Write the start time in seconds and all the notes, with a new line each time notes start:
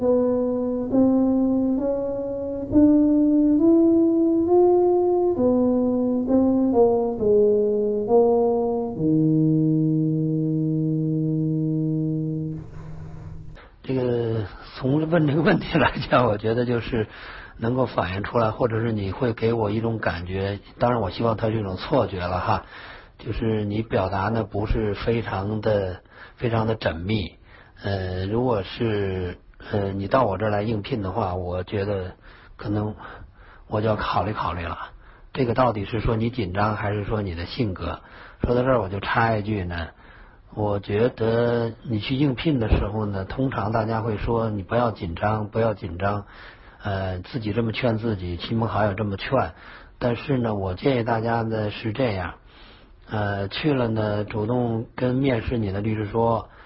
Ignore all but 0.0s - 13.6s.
0.00 B3
0.91 C4
1.77 C#4
2.71 D4
3.58 E4
4.46 F4
5.36 B3
6.28 C4
6.72 A#3
7.18 G#3
8.07 A#3
8.96 D#3